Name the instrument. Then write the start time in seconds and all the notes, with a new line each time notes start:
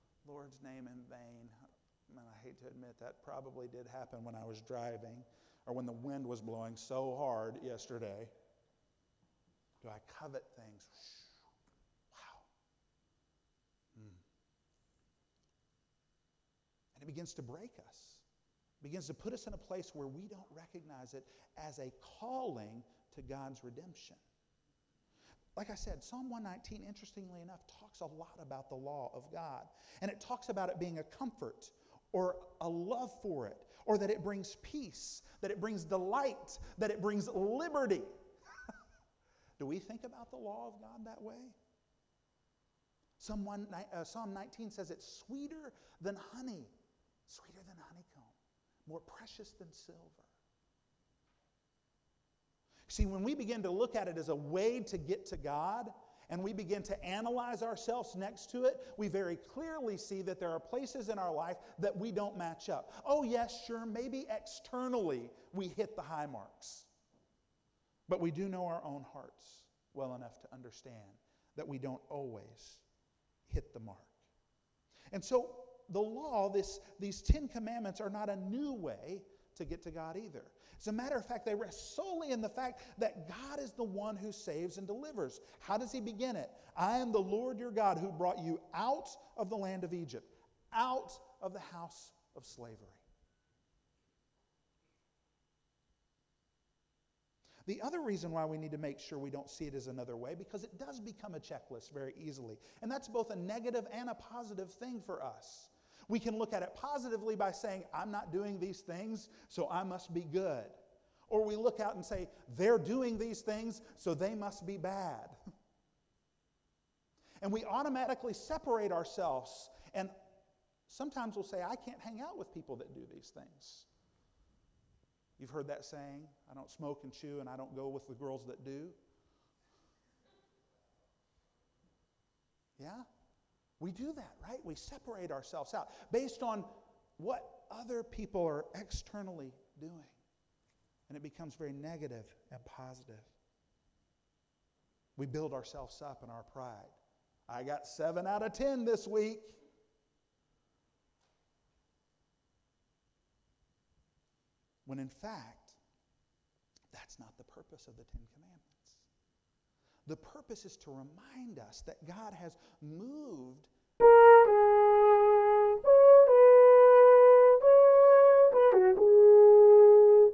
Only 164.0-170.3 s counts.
horn
164.00 A#4
164.45 G#4
165.84 C#5
166.27 B4
167.61 C#5
168.53 B4
168.72 F#4
168.97 G#4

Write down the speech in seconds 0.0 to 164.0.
Lord's name in vain? Man, I hate to admit that probably did happen when I was driving or when the wind was blowing so hard yesterday. Do I covet things? Mm. And it begins to break us, it begins to put us in a place where we don't recognize it as a calling to God's redemption. Like I said, Psalm 119, interestingly enough, talks a lot about the law of God. And it talks about it being a comfort or a love for it, or that it brings peace, that it brings delight, that it brings liberty. Do we think about the law of God that way? Psalm, one, uh, Psalm 19 says it's sweeter than honey, sweeter than honeycomb, more precious than silver. See, when we begin to look at it as a way to get to God, and we begin to analyze ourselves next to it, we very clearly see that there are places in our life that we don't match up. Oh, yes, sure, maybe externally we hit the high marks. But we do know our own hearts well enough to understand that we don't always hit the mark. And so the law, this, these Ten Commandments, are not a new way to get to God either. As a matter of fact, they rest solely in the fact that God is the one who saves and delivers. How does He begin it? I am the Lord your God who brought you out of the land of Egypt, out of the house of slavery. The other reason why we need to make sure we don't see it as another way, because it does become a checklist very easily. And that's both a negative and a positive thing for us. We can look at it positively by saying, I'm not doing these things, so I must be good. Or we look out and say, they're doing these things, so they must be bad. and we automatically separate ourselves. And sometimes we'll say, I can't hang out with people that do these things. You've heard that saying, I don't smoke and chew, and I don't go with the girls that do. Yeah? We do that, right? We separate ourselves out based on what other people are externally doing. And it becomes very negative and positive. We build ourselves up in our pride. I got seven out of ten this week. When in fact, that's not the purpose of the Ten Commandments. The purpose is to remind us that God has moved